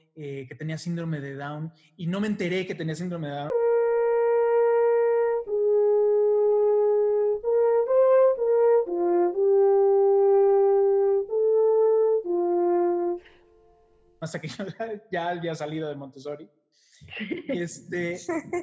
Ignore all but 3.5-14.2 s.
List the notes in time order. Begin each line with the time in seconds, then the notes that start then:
3.50 A#4
5.46 G#4
7.43 A#4
7.86 C5
8.37 A#4
8.87 F4
9.33 G4
11.29 A4
12.24 F4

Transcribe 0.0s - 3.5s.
eh, que tenía síndrome de Down, y no me enteré que tenía síndrome de Down